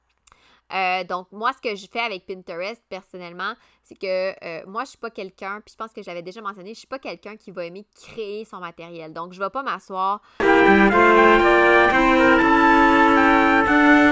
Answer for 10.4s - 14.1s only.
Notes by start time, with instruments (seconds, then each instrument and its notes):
10.40 cello A#3, clarinet E4, trumpet G4
10.46 trumpet G5
10.67 cello G3
10.89 cello A3, clarinet F4, trumpet C5 F5
11.16 trumpet G5
11.40 cello A#3, trumpet D5
11.90 cello C4, clarinet E4, trumpet C5
12.18 trumpet A#4
12.37 cello C#4, trumpet A4 A5
13.15 trumpet G5
13.66 cello D4, clarinet D4, trumpet F#5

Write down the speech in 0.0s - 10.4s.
Euh, donc, moi, ce que je fais avec Pinterest, personnellement, c'est que euh, moi, je suis pas quelqu'un, puis je pense que j'avais déjà mentionné, je suis pas quelqu'un qui va aimer créer son matériel. Donc, je vais pas m'asseoir